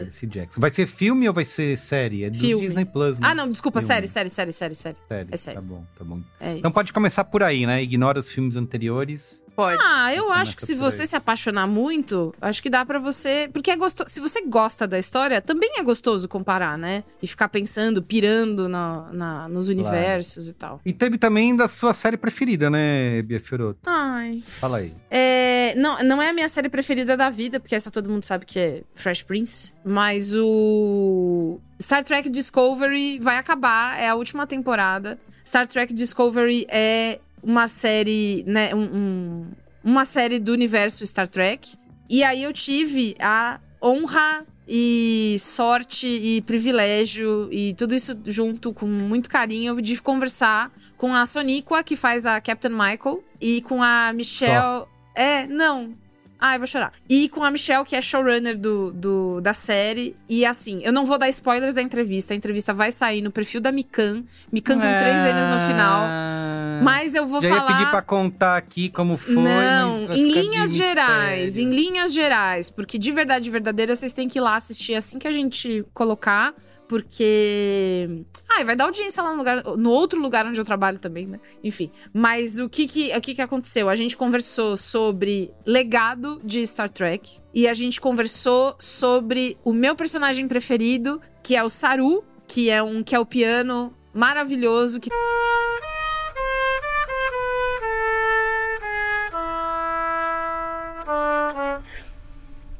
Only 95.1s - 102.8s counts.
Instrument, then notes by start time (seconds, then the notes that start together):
oboe
95.10 A#4
95.81 D#5
96.35 C5
96.81 D5
97.07 C5
97.31 B4
97.80 A4
98.81 G#4
99.31 E4
101.05 D4
101.53 C#4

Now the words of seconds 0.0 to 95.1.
Esse Jackson. Vai ser filme ou vai ser série? É do Filme. Disney Plus, né? Ah, não, desculpa, Filme. série, série, série, série, série. Série. É série. Tá bom, tá bom. É Então isso. pode começar por aí, né? Ignora os filmes anteriores. Pode. Ah, eu Começa acho que se você aí. se apaixonar muito, acho que dá pra você. Porque é gostoso. Se você gosta da história, também é gostoso comparar, né? E ficar pensando, pirando na, na- nos universos e tal. E teve também da sua série preferida, né, Bia Fioroto? Ai. Fala aí. É, não, não é a minha série preferida da vida, porque essa todo mundo sabe que é Fresh Prince. Mas o Star Trek Discovery vai acabar, é a última temporada. Star Trek Discovery é uma série, né, um- um- uma série do universo Star Trek. E aí eu tive a honra e sorte e privilégio e tudo isso junto com muito carinho de conversar com a Soniqua, que faz a Captain Michael, e com a Michelle. É, não. Ah, eu vou chorar. E com a Michelle, que é showrunner do, do, da série. E assim, eu não vou dar spoilers da entrevista. A entrevista vai sair no perfil da Mikan. Mikan com três N's no final. Mas eu vou Já falar. ia pedir pra contar aqui como foi, Não, em linhas gerais, em linhas gerais, porque de verdade verdadeira vocês têm que ir lá assistir assim que a gente colocar, porque ai, vai dar audiência lá no lugar, no outro lugar onde eu trabalho também, né? Enfim, mas o que que o que que aconteceu? A gente conversou sobre legado de Star Trek e a gente conversou sobre o meu personagem preferido, que é o Saru, que é um que é o piano maravilhoso, que